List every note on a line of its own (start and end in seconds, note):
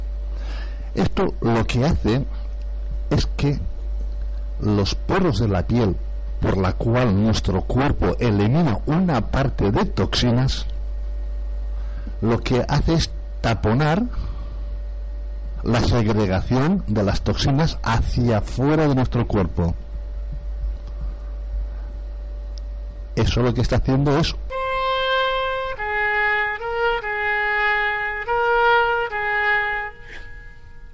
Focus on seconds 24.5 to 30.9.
24.50 25.75 C5
25.78 26.59 G#4
26.59 27.01 A#4
27.02 28.26 G#4
28.26 29.09 A#4
29.10 29.93 G#4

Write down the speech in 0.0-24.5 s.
Esto lo que hace es que los poros de la piel por la cual nuestro cuerpo elimina una parte de toxinas, lo que hace es taponar la segregación de las toxinas hacia fuera de nuestro cuerpo. Eso lo que está haciendo es